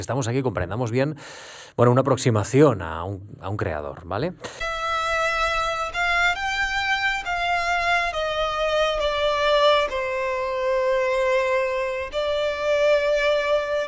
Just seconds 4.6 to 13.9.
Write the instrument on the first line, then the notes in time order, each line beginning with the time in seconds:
violin
4.60 E5
5.93 F5
6.35 G5
7.25 F5
8.13 D#5
8.99 D5
9.89 C5
12.12 D5